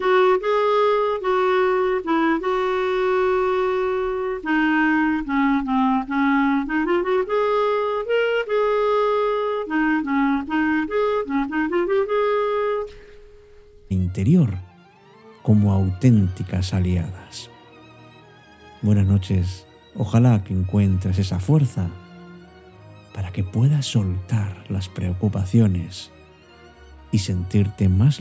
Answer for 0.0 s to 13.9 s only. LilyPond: \new Staff \with { instrumentName = "clarinet" } { \time 4/4 \tempo 4 = 149 fis'4 gis'2 fis'4~ | fis'4 e'4 fis'2~ | fis'2. dis'4~ | dis'4 cis'4 c'4 cis'4~ |
cis'8 dis'8 f'8 fis'8 gis'2 | ais'4 gis'2. | dis'4 cis'4 dis'4 gis'4 | cis'8 dis'8 f'8 g'8 gis'2 | }